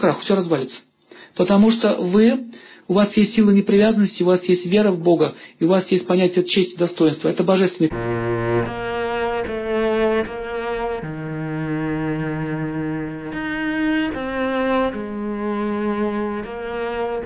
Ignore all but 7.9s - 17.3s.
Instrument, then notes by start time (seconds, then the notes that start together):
cello
7.91 A#2
8.66 A#3
9.47 A3
10.26 A#3
11.02 D#3
13.32 D#4
14.14 C4
14.93 G#3
16.44 A#3